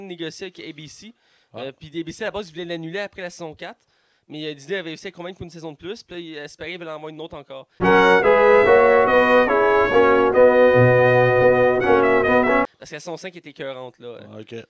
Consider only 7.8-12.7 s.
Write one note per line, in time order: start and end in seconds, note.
7.80 8.22 F#3
7.80 8.23 C#4
7.80 8.22 A#4
7.80 8.23 F#5
8.22 8.64 G#3
8.22 8.65 G#4
8.22 8.64 B4
8.22 9.06 E5
8.64 9.06 A#3
8.64 9.48 F#4
8.64 9.07 C#5
9.06 9.46 B3
9.06 9.48 B4
9.06 9.48 D#5
9.46 9.88 C#4
9.46 9.90 E4
9.46 9.90 G#4
9.46 10.32 C#5
9.91 10.34 A#3
9.91 10.34 C#4
9.91 12.65 F#4
10.33 11.82 B3
10.33 10.75 B3
10.33 11.80 D#5
10.75 11.38 B2
11.39 11.81 B3
11.80 12.25 C#4
11.80 12.01 F#5
11.86 12.25 A#3
12.02 12.23 E5
12.23 12.46 B3
12.23 12.65 B3
12.23 12.43 D#5
12.43 12.65 C#4
12.43 12.64 E5